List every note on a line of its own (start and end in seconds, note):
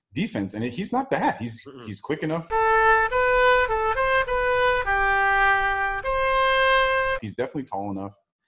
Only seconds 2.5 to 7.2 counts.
2.50 3.09 A4
3.11 3.68 B4
3.68 3.95 A4
3.95 4.24 C5
4.27 4.84 B4
4.84 6.02 G4
6.03 7.19 C5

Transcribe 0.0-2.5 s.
defense, and he's not bad. He's mm he's quick enough.